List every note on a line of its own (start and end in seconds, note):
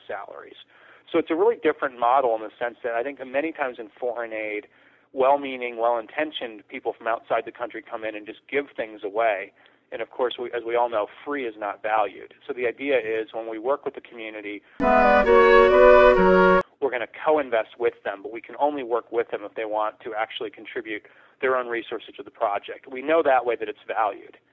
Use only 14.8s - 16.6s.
14.80 15.24 G#3
14.80 15.23 B3
14.80 15.24 B4
14.80 15.02 E5
15.02 15.25 D5
15.23 15.70 A#3
15.23 16.61 F#4
15.23 15.70 C#5
15.23 15.69 C#5
15.69 16.16 B3
15.69 16.15 B4
15.69 16.14 D5
16.15 16.61 F#3
16.15 16.61 A#4
16.15 16.61 C#5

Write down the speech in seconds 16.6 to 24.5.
we're going to co-invest with them, but we can only work with them if they want to actually contribute their own resources to the project. We know that way that it's valued.